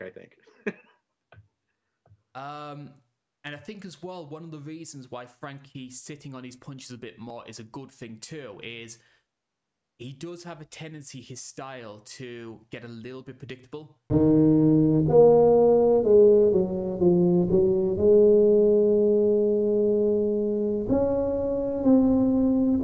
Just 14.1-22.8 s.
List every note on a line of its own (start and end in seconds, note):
14.10 15.05 D#3
15.08 16.03 A#3
16.03 16.51 G#3
16.51 16.99 F#3
16.99 17.48 F3
17.50 17.97 F#3
17.97 20.87 G#3
20.89 21.83 C#4
21.83 22.80 C4